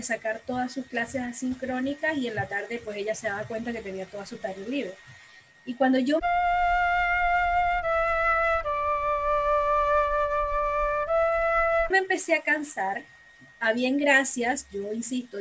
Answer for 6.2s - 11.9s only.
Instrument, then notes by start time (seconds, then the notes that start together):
flute
6.21 F5
7.82 E5
8.63 D5
11.06 E5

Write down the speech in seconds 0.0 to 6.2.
sacar todas sus clases asincrónicas y en la tarde pues ella se daba cuenta que tenía toda su tarea libre. Y cuando yo